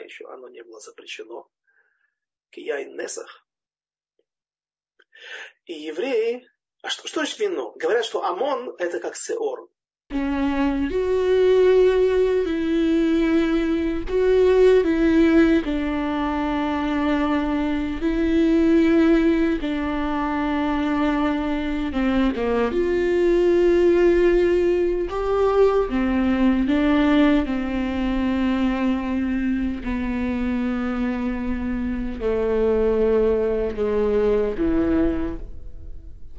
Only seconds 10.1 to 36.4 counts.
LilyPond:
\new Staff \with { instrumentName = "viola" } { \time 4/4 \tempo 4 = 76 cis'4 fis'2 e'4~ | e'4 fis'4 e'4 d'4~ | d'2 e'2 | d'2. c'8 ais8 |
f'2. g'4 | c'4 d'4 c'2~ | c'4 b2. | a2 gis4 e4 | }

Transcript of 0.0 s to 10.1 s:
еще оно не было запрещено. Кияйн Несах. И евреи, а что, что значит вино? Говорят, что Амон это как Сеор.